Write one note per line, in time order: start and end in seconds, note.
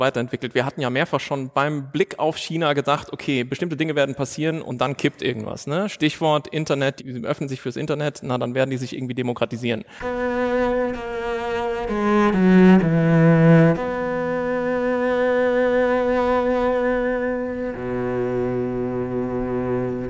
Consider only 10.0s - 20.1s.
10.01 10.94 B3
10.94 11.88 A#3
11.88 12.33 G#3
12.33 12.80 F#3
12.81 13.75 E3
13.75 17.73 B3
17.74 20.09 B2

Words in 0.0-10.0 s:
weiterentwickelt. Wir hatten ja mehrfach schon beim Blick auf China gedacht, okay, bestimmte Dinge werden passieren und dann kippt irgendwas. Ne? Stichwort Internet, die öffnen sich fürs Internet, na dann werden die sich irgendwie demokratisieren.